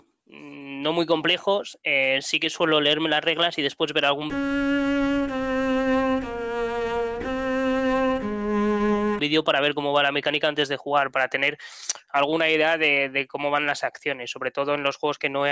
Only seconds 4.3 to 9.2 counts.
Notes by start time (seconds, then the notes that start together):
4.30 C#4
5.29 C4
6.22 A#3
7.23 C4
8.21 G#3